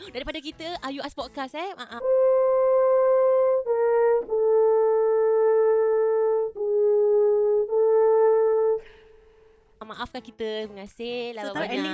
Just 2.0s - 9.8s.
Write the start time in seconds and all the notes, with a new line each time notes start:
2.00 C5
3.66 A#4
4.28 A4
6.55 G#4
7.68 A4